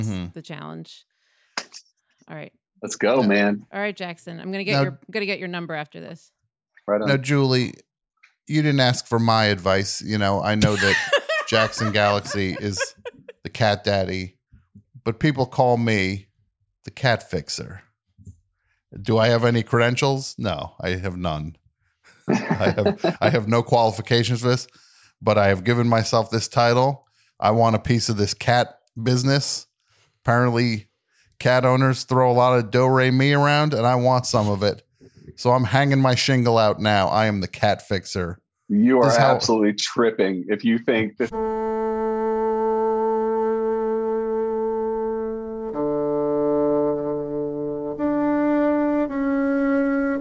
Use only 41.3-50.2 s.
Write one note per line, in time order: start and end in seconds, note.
41.31 45.72 A3
45.72 47.95 D3
47.97 49.08 D4
49.08 50.19 C#4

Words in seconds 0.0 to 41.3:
Mhm. the challenge. All right, Let's go, man. all right, Jackson. I'm gonna get Now- your I'm gonna get your number after this. Right on. Now, Julie, you didn't ask for my advice. You know, I know that Jackson Galaxy is the cat daddy, but people call me the cat fixer. Do I have any credentials? No, I have none. I have I have no qualifications for this, but I have given myself this title. I want a piece of this cat business. Apparently, cat owners throw a lot of do re mi around, and I want some of it. So I'm hanging my shingle out now. I am the cat fixer. You are This is how- absolutely tripping if you think that